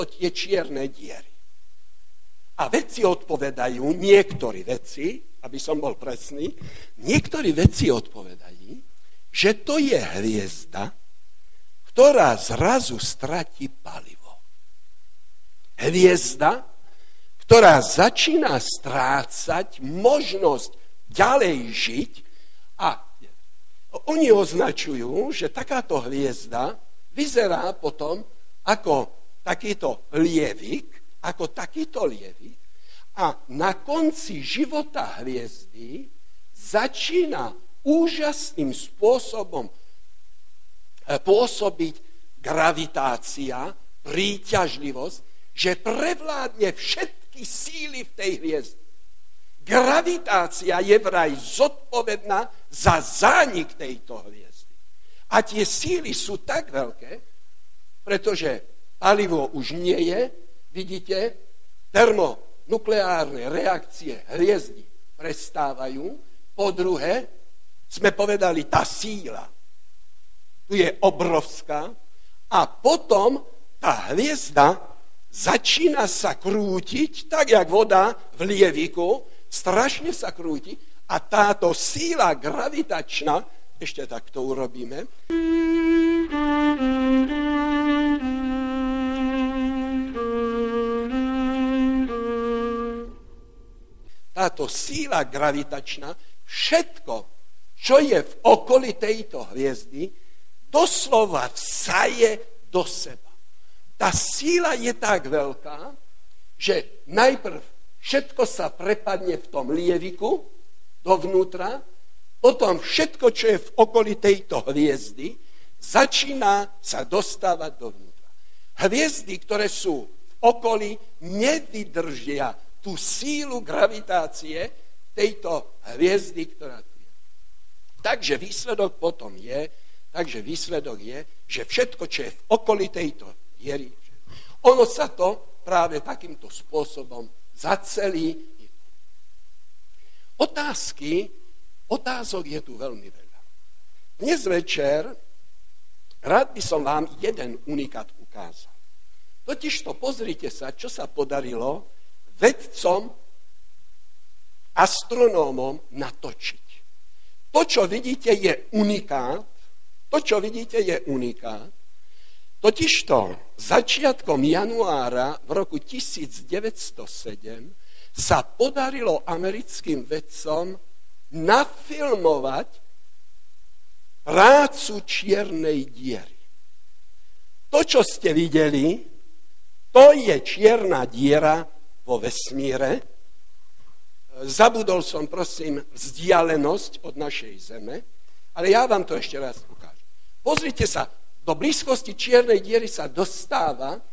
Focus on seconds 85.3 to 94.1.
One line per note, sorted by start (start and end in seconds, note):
85.30 86.27 E4
86.31 86.76 D4
86.76 87.25 C4
87.28 88.19 D4
88.19 90.13 C4
90.14 91.09 A#3
91.09 92.06 C4
92.08 93.05 A#3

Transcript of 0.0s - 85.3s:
tie čierne diery. A vedci odpovedajú, niektorí vedci, aby som bol presný, niektorí vedci odpovedajú, že to je hviezda, ktorá zrazu stratí palivo. Hviezda, ktorá začína strácať možnosť ďalej žiť a oni označujú, že takáto hviezda vyzerá potom ako takýto lievik, ako takýto lievik a na konci života hviezdy začína úžasným spôsobom eh, pôsobiť gravitácia, príťažlivosť, že prevládne všetky všetky síly v tej hviezde. Gravitácia je vraj zodpovedná za zánik tejto hviezdy. A tie síly sú tak veľké, pretože palivo už nie je, vidíte, termonukleárne reakcie hviezdy prestávajú. Po druhé, sme povedali, tá síla tu je obrovská a potom tá hviezda začína sa krútiť, tak jak voda v lieviku, strašne sa krúti a táto síla gravitačná, ešte tak to urobíme,